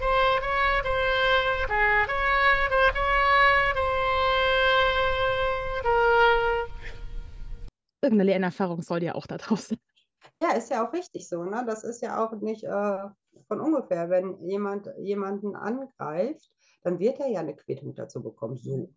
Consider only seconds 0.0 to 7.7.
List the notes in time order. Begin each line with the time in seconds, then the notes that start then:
0.00 C5
0.41 C#5
0.84 C5
1.69 G#4
2.07 C#5
2.70 C5
2.94 C#5
3.75 C5
5.84 A#4